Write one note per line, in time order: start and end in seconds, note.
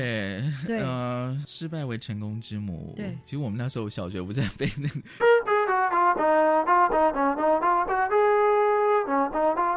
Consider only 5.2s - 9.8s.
5.20 5.42 A#4
5.46 5.67 G#4
5.67 5.91 F#4
5.91 6.15 F4
6.17 6.66 D#4
6.66 6.90 F4
6.92 7.14 D#4
7.14 7.37 C#4
7.37 7.61 D#4
7.61 7.85 F4
7.88 8.10 F#4
8.10 9.06 G#4
9.06 9.30 C#4
9.33 9.56 D#4
9.56 9.76 F4